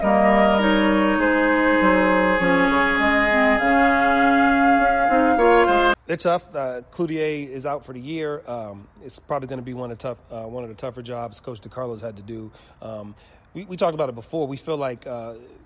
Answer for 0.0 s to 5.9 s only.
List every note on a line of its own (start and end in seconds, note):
0.00 1.17 G3
0.00 0.59 A#3
0.00 1.18 A#4
0.00 0.59 D#5
0.59 2.37 D#4
0.59 1.20 C#5
1.17 1.77 G#3
1.17 5.34 G#4
1.17 2.38 C5
1.81 2.39 F#3
2.38 2.69 F3
2.38 3.28 C#4
2.38 2.98 C#5
2.69 2.99 C#3
2.99 3.58 G#3
2.99 3.58 D#5
3.30 3.60 C4
3.58 4.77 C#3
3.58 5.08 C#4
3.58 5.94 F5
4.77 5.07 C#4
5.08 5.36 C4
5.08 5.37 D#4
5.36 5.65 A#3
5.36 5.94 F4
5.36 5.66 C#5
5.66 5.94 G#3
5.66 5.94 C5